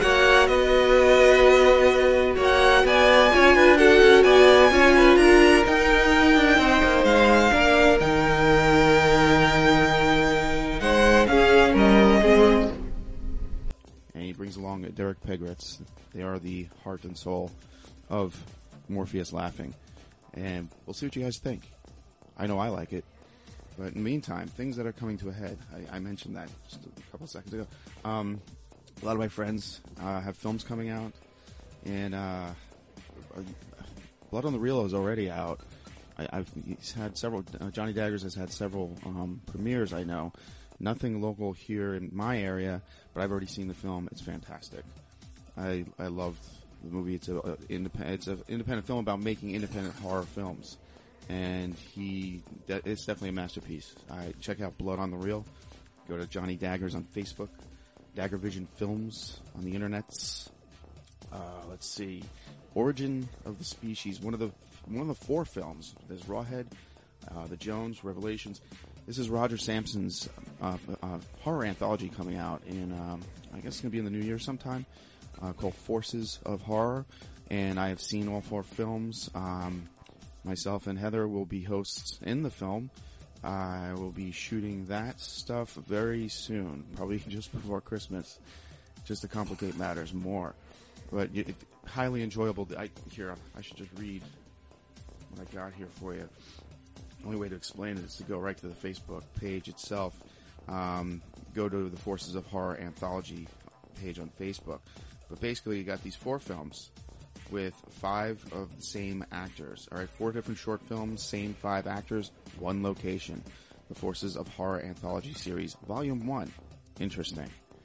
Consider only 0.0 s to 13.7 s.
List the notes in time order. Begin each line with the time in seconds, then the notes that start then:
0.00 A#3 F#4 C#5 F#5
0.46 B3 B4 D#5
2.35 A#3 C#5
2.42 F#5
2.83 B3 D5 G#5
3.31 C#4 F4 C#5
3.54 D4 B4
3.77 F#4 A4 F#5
4.02 C#4
4.23 B3 D5 G#5
4.70 C#4 F4 C#5
4.95 B4
5.16 D4 A#4 A#5
5.65 D#4 G5
6.36 D4
6.57 C4 C5
6.83 A#3
7.04 G#3 F5
7.51 A#3 D4 A#4
8.00 D#3 D#4 G5
10.79 G#3 C5 F#5
11.26 C#4 G#4 F5
11.73 G3 A#4 D#5
12.21 G#3 C4 G#4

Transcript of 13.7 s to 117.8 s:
and he brings along Derek Pegritz. They are the heart and soul of Morpheus laughing. And we'll see what you guys think. I know I like it. But in the meantime, things that are coming to a head. I, I mentioned that just a couple seconds ago. Um, a lot of my friends uh, have films coming out, and uh, Blood on the Reel is already out. I, I've he's had several. Uh, Johnny Daggers has had several um, premieres. I know. Nothing local here in my area, but I've already seen the film. It's fantastic. I I love the movie. It's a, a independent. It's an independent film about making independent horror films, and he it's definitely a masterpiece. I check out Blood on the Reel. Go to Johnny Daggers on Facebook, Dagger Vision Films on the internets. Uh, let's see, Origin of the Species. One of the one of the four films. There's Rawhead, uh, The Jones, Revelations. This is Roger Sampson's uh, uh, horror anthology coming out in, um, I guess it's to be in the new year sometime, uh, called Forces of Horror. And I have seen all four films. Um, myself and Heather will be hosts in the film. I will be shooting that stuff very soon, probably just before Christmas, just to complicate matters more. But it, highly enjoyable. I, here, I should just read what I got here for you. The only way to explain it is to go right to the Facebook page itself. Um, go to the Forces of Horror anthology page on Facebook. But basically, you got these four films with five of the same actors. All right, four different short films, same five actors, one location. The Forces of Horror anthology series, Volume One. Interesting.